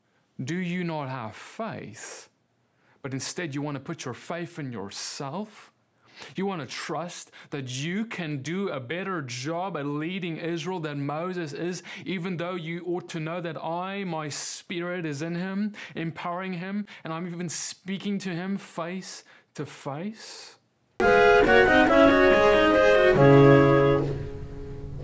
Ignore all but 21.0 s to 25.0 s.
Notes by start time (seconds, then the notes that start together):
21.00 G#3 G#4 B4 F5
21.45 A#3 F#4 C#5 F#5
21.66 C4 D#4 D#5
21.87 C#4 E4 C#5 E5
22.09 F#4 D#5
22.30 G#3 G#4
22.53 D#4
22.70 G#4 C5
22.95 F#4
23.15 C#3 E4 G#4 C#5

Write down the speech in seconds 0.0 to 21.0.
Do you not have faith? But instead, you want to put your faith in yourself? You want to trust that you can do a better job at leading Israel than Moses is, even though you ought to know that I, my spirit, is in him, empowering him, and I'm even speaking to him face to face?